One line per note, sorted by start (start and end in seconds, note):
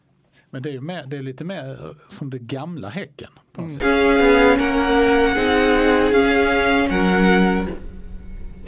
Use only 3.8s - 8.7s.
3.80 5.36 C#4
3.80 4.19 C#4
3.80 4.57 G#4
3.80 4.58 F5
4.19 4.57 B3
4.58 5.36 A#3
4.58 5.34 A#4
4.58 6.12 F#5
5.34 6.12 C4
5.34 6.13 D#4
5.34 6.87 G#4
6.12 6.88 C#4
6.12 7.67 C#4
6.12 6.89 F5
6.89 7.66 F#3
6.89 7.67 A#4
6.89 7.66 F#5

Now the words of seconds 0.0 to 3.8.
Men det är, mer, det är lite mer som det gamla Häcken på något Mm.